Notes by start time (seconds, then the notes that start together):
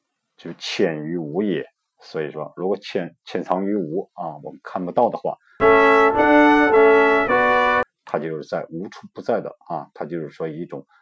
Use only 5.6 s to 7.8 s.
5.60 A3 C#4 A4 E5
6.14 D4 F#5
6.69 A3 C#4 E5
7.27 B3 F#4 B4 D5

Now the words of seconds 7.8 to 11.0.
它就是在无处不在的啊，它就是说一种